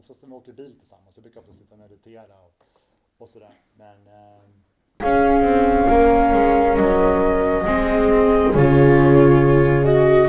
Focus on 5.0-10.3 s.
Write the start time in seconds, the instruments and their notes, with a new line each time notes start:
5.00 double bass C#4, viola C#4, horn G#4, flute F5
5.42 double bass C4
5.87 double bass A#3, horn A#4
6.33 double bass G#3
6.76 double bass F#3, flute D#5
7.64 double bass G#3, viola C4, horn G#4
8.53 double bass C#3, viola F4, flute C#5
9.84 viola F#4, flute D#5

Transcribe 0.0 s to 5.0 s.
Oftast när vi åker bil tillsammans, jag brukar ofta sitta och meditera och, och sådär. Men eh,